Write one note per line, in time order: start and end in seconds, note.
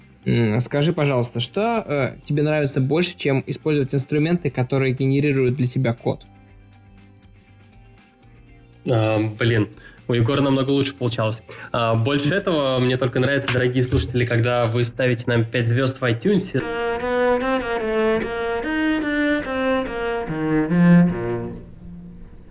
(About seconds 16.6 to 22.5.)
16.60 17.00 A#3
17.00 17.41 B3
17.41 17.61 C4
17.61 17.80 A#3
17.80 18.21 A3
18.22 18.63 A#3
18.63 19.02 D#4
19.02 19.43 D4
19.45 19.85 C4
19.86 20.27 A#3
20.28 20.69 D#3
20.69 21.10 F3
21.10 21.51 A#2